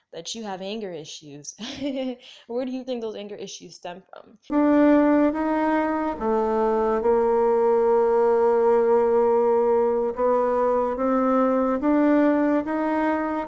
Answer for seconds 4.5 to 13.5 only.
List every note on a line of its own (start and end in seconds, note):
4.50 5.32 D4
5.32 6.16 D#4
6.19 7.01 A3
7.01 10.14 A#3
10.15 10.96 B3
10.96 11.79 C4
11.80 12.64 D4
12.64 13.47 D#4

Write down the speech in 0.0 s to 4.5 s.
that you have anger issues. Where do you think those anger issues stem from?